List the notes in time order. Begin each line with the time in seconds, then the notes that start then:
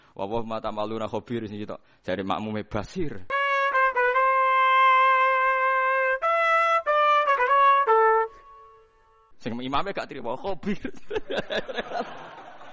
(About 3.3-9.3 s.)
3.30 C#5
3.73 C5
3.95 B4
4.14 C5
6.21 E5
6.86 D5
7.26 C#5
7.38 B4
7.47 C#5
7.87 A4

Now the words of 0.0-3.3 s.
wa wa ma tamaluna khabir. Sing kita jare makmume basir.